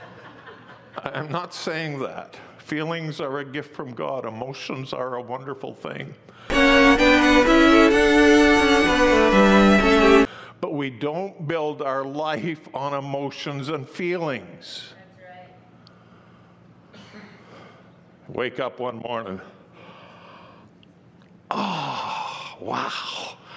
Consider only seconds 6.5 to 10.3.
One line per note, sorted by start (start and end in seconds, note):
6.50 6.98 A#3
6.50 6.96 C#4
6.50 6.97 C#5
6.50 6.98 F#5
6.96 7.45 B3
6.96 7.43 D4
6.96 7.67 B4
6.96 7.21 G5
7.21 7.45 F#5
7.45 7.91 C#4
7.45 7.92 E4
7.45 7.90 E5
7.70 8.85 A4
7.90 8.59 D4
7.90 9.80 D4
7.90 9.31 F#5
8.59 8.83 C#4
8.85 9.10 B3
8.85 9.79 B4
9.10 9.32 A3
9.31 9.79 G3
9.31 10.25 E5
9.80 10.25 A3
9.80 10.25 C#4
9.80 10.01 A4
10.01 10.24 G4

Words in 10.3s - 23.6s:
But we don't build our life on emotions and feelings. Wake up one morning. Oh, wow.